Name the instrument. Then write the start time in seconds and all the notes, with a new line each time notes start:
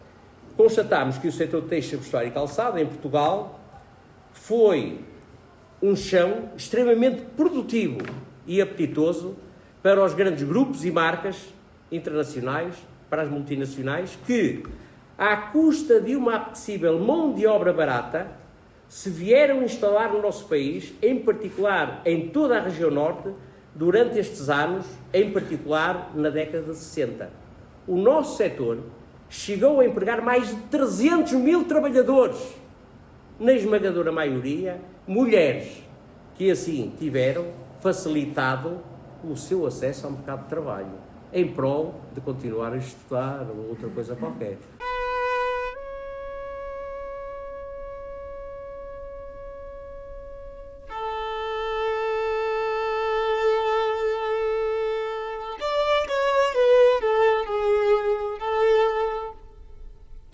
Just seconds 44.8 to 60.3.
violin
44.80 B4
45.74 C#5
50.89 A4
55.60 D5
56.08 C#5
56.54 B4
57.00 A4
57.45 G#4
58.38 A4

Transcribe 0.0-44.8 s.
constatámos que o setor têxtil, vestuário e calçado em Portugal foi um chão extremamente produtivo e apetitoso para os grandes grupos e marcas internacionais, para as multinacionais, que, à custa de uma apetecível mão de obra barata, se vieram instalar no nosso país, em particular em toda a região norte, durante estes anos, em particular na década de 60. O nosso setor chegou a empregar mais de 300 mil trabalhadores, na esmagadora maioria, mulheres, que assim tiveram facilitado o seu acesso ao mercado de trabalho, em prol de continuar a estudar ou outra coisa qualquer.